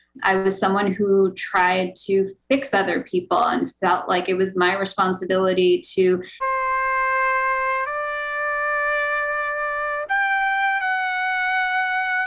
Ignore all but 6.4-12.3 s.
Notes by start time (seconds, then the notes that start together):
6.40 C5
7.86 D5
10.09 G5
10.80 F#5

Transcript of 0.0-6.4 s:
I was someone who tried to fix other people and felt like it was my responsibility to